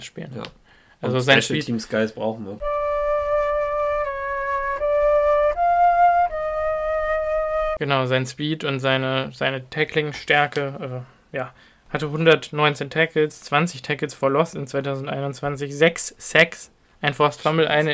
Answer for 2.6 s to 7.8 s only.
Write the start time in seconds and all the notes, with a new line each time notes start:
2.60 D5
4.04 C#5
4.79 D5
5.55 F5
6.29 D#5